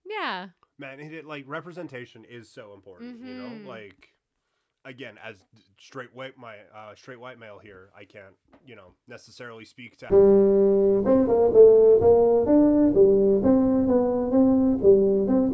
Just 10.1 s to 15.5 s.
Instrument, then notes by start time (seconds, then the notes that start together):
tuba
10.10 G3
11.05 C4
11.27 A#3
11.53 A3
12.00 A#3
12.45 D4
12.94 G3
13.43 C4
13.87 B3
14.31 C4
14.82 G3
15.27 C4